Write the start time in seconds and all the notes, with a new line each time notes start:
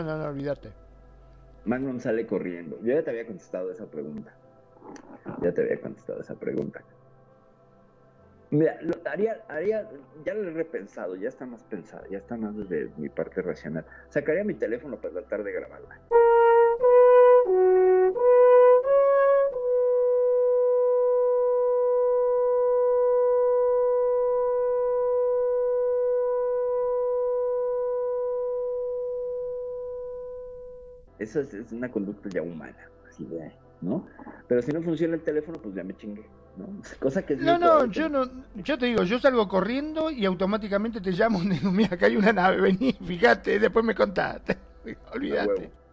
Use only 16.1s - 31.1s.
16.11 A#4
16.80 B4
17.45 F#4
18.15 B4
18.83 C#5
19.52 B4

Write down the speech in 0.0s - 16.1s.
no, no, olvídate. Magnum sale corriendo. Yo ya te había contestado esa pregunta. Ya te había contestado esa pregunta. Mira, lo- haría, haría, ya lo he repensado, ya está más pensado, ya está más desde mi parte racional. Sacaría mi teléfono para tratar de grabarla.